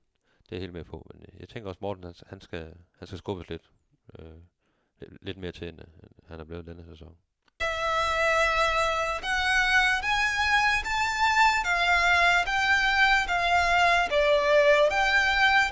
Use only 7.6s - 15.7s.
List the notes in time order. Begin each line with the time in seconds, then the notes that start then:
7.60 E5
9.22 F#5
10.02 G#5
10.84 A5
11.64 F5
12.45 G5
13.28 F5
14.10 D5
14.90 G5